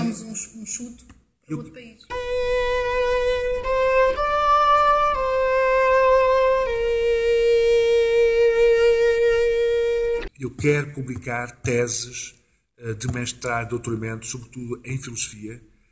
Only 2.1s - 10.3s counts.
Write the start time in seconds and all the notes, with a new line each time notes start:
2.10 B4
3.63 C5
4.16 D5
5.15 C5
6.66 A#4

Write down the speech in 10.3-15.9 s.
Eu quero publicar teses uh, de mestrado, doutoramento, sobretudo em filosofia,